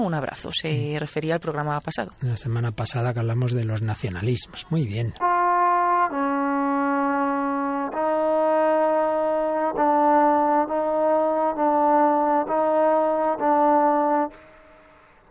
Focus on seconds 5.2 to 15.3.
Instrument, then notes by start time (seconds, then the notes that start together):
trombone
5.20 F4
6.10 C#4
7.92 D#4
9.76 D4
10.67 D#4
11.55 D4
12.47 D#4
13.39 D4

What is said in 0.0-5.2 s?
Un abrazo. Se mm. refería al programa pasado. La semana pasada que hablamos de los nacionalismos. Muy bien.